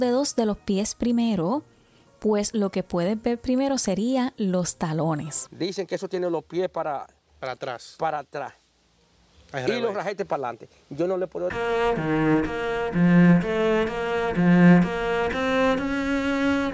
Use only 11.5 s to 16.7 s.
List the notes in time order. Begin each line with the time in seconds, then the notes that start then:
11.51 A#3
11.96 D#3
12.45 A#3
12.94 F3
13.42 A3
13.87 A#3
14.36 F3
14.82 A#3
15.33 C4
15.77 C#4